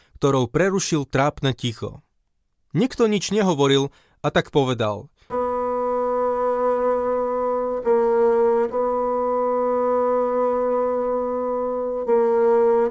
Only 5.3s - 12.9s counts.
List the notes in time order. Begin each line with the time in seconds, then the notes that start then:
5.30 B3
7.84 A#3
8.70 B3
12.06 A#3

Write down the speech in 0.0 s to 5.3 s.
ktorou prerušil trápne ticho. Nikto nič nehovoril a tak povedal